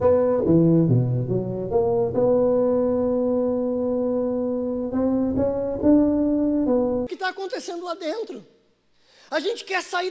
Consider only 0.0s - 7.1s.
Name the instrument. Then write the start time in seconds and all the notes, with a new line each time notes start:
tuba
0.00 B3
0.45 E3
0.88 B2
1.28 F#3
1.70 A#3
2.14 B3
4.91 C4
5.36 C#4
5.82 D4
6.66 B3